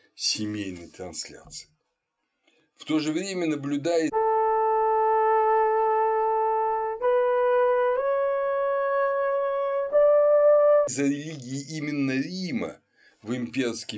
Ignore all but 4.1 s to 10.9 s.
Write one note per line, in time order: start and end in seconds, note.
4.11 7.00 A4
7.00 7.96 B4
7.96 9.89 C#5
9.92 10.87 D5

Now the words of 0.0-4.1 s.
семейной трансляции. В то же время, наблюдая